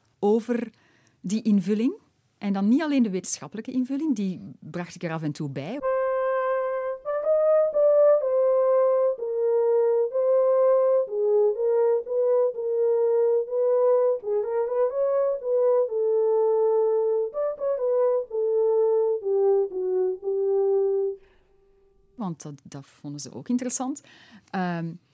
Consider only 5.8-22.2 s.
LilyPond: \new Staff \with { instrumentName = "horn" } { \time 4/4 \tempo 4 = 125 c''2~ c''8 d''8 dis''4 | d''4 c''2 ais'4~ | ais'4 c''2 gis'4 | ais'4 b'4 ais'2 |
b'4. gis'8 ais'8 b'8 cis''4 | b'4 a'2. | d''8 cis''8 b'4 a'2 | g'4 fis'4 g'2 | }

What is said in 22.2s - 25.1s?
want dat, dat vonden ze ook interessant. Ehm,